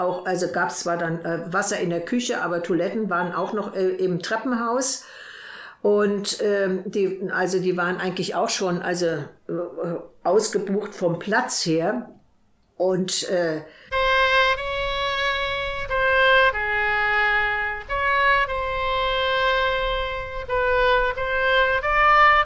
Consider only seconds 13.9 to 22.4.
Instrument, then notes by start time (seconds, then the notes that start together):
oboe
13.91 C5
14.56 C#5
15.89 C5
16.52 G#4
17.88 C#5
18.47 C5
20.48 B4
21.16 C5
21.82 D5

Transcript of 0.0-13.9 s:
Auch also gab es zwar dann äh, Wasser in der Küche, aber Toiletten waren auch noch äh, im Treppenhaus. Und ähm, die, also die waren eigentlich auch schon also äh, ausgebucht vom Platz her. Und äh,